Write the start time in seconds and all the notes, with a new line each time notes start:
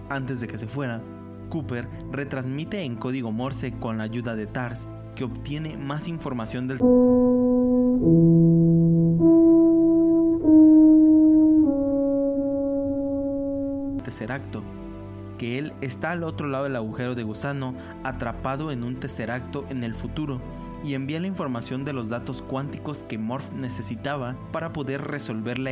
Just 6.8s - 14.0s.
6.80 B3
8.02 E3
9.19 E4
10.43 D#4
11.63 C#4